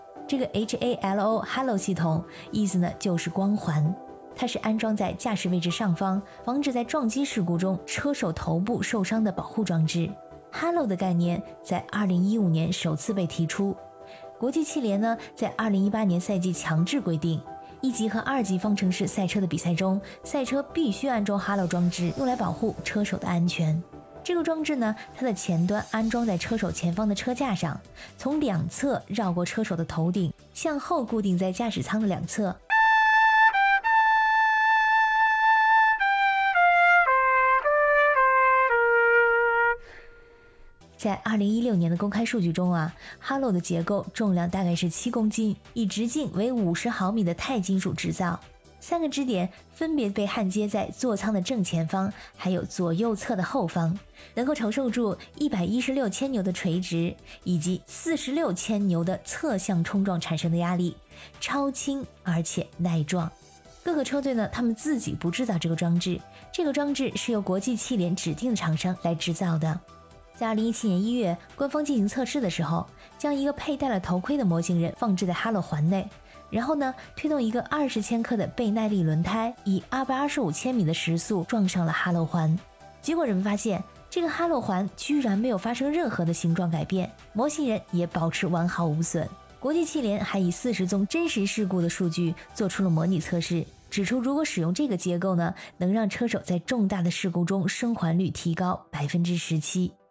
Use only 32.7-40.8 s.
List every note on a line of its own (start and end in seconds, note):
32.70 33.52 A5
33.52 33.80 G5
33.83 35.99 A5
35.99 36.54 G5
36.54 37.06 F5
37.06 37.60 C5
37.64 38.15 D5
38.15 38.69 C5
38.69 39.78 A#4